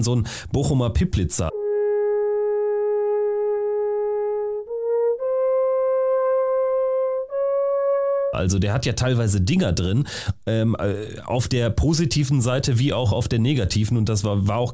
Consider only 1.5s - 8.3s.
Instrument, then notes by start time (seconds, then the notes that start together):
horn
1.50 G#4
4.66 A#4
5.18 C5
7.29 C#5